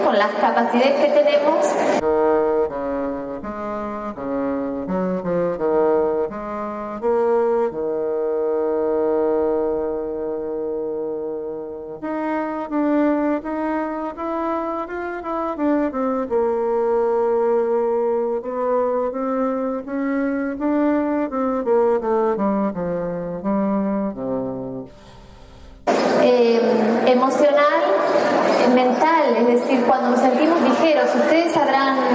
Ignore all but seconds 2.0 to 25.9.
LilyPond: \new Staff \with { instrumentName = "bassoon" } { \time 4/4 \tempo 4 = 84 dis4 cis4 gis4 cis4 | fis8 f8 dis4 gis4 ais4 | dis1~ | dis2 dis'4 d'4 |
dis'4 e'4 f'8 e'8 d'8 c'8 | ais2. b4 | c'4 cis'4 d'4 c'8 ais8 | a8 g8 f4 g4 c4 | }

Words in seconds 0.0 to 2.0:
con las capacidades que tenemos,